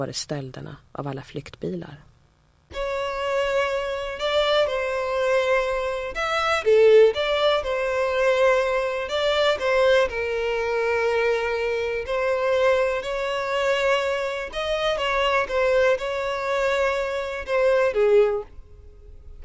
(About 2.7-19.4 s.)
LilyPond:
\new Staff \with { instrumentName = "violin" } { \time 4/4 \tempo 4 = 122 cis''2. d''4 | c''2. e''4 | a'4 d''4 c''2~ | c''4 d''4 c''4 ais'4~ |
ais'2. c''4~ | c''4 cis''2. | dis''4 cis''4 c''4 cis''4~ | cis''2 c''4 gis'4 | }